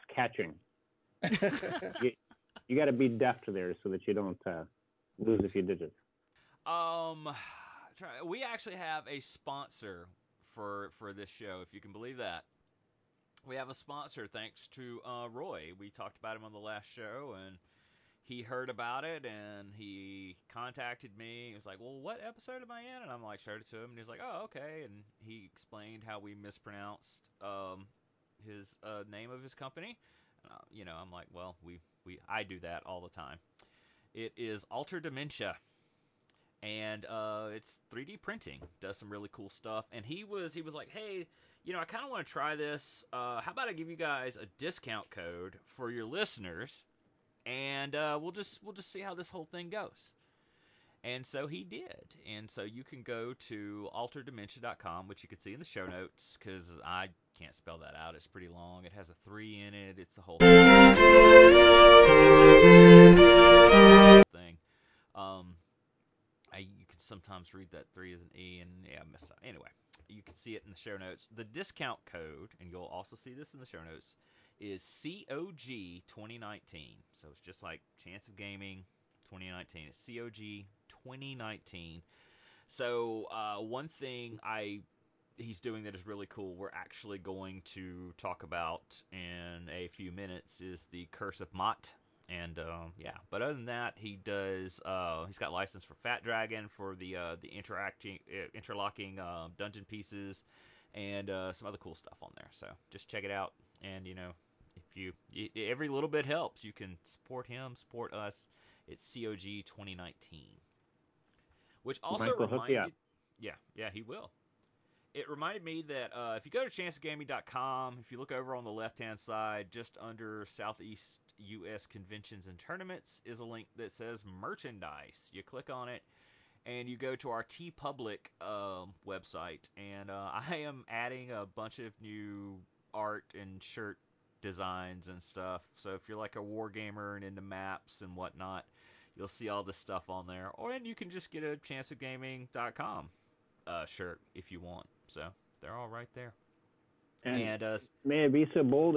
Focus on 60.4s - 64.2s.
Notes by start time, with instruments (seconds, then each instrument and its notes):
60.40 cello F3, viola C4, violin A4 F5
60.65 cello G3, violin A#4
60.95 cello A3, viola F4, violin C5
61.50 cello A#3, violin A#4 D5
62.04 cello D#3, viola G4, violin C5
62.58 cello F3, viola F4, violin A4
63.16 cello A#3, violin A#4 D5
63.68 cello G3, viola G4, violin D#5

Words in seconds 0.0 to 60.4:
catching. you you got to be deft there so that you don't uh, lose a few digits. Um, try- we actually have a sponsor for for this show, if you can believe that. We have a sponsor thanks to uh, Roy. We talked about him on the last show, and he heard about it, and he contacted me. He was like, "Well, what episode am I in?" And I'm like, showed it to him, and he's like, "Oh, okay." And he explained how we mispronounced um, his uh, name of his company. And, uh, you know, I'm like, "Well, we we I do that all the time." It is Alter Dementia and uh, it's 3D printing. Does some really cool stuff. And he was he was like, hey, you know, I kind of want to try this. Uh, how about I give you guys a discount code for your listeners, and uh, we'll just we'll just see how this whole thing goes. And so he did. And so you can go to alterdementia.com, which you can see in the show notes, because I can't spell that out. It's pretty long. It has a three in it. It's the whole